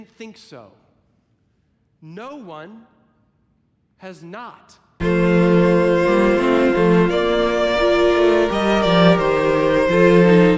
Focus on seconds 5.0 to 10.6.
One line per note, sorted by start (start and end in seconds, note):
5.00 6.05 F3
5.00 6.05 A3
5.00 7.76 F4
5.00 7.10 C5
6.05 6.35 G3
6.05 6.38 A#3
6.35 6.70 A3
6.35 6.73 C4
6.75 7.09 F3
6.75 7.09 A3
7.09 7.79 A#3
7.09 8.14 A#3
7.09 8.49 D5
7.78 8.49 F4
7.78 9.88 A#4
8.14 8.49 A3
8.49 8.84 G3
8.49 9.88 G4
8.49 8.82 D#5
8.82 9.18 F3
8.82 9.17 D5
9.17 9.87 D#3
9.17 10.57 C5
9.87 10.57 F3
9.87 10.24 F4
9.87 10.57 A4
10.24 10.57 D#4